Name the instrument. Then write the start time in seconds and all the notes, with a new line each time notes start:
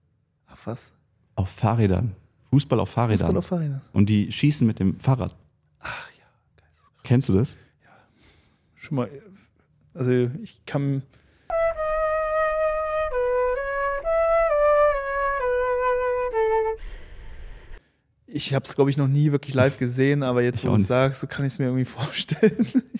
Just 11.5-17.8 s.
flute
11.50 E5
11.75 D#5
13.11 B4
13.55 C#5
14.03 E5
14.49 D5
14.94 C#5
15.39 B4
16.32 A4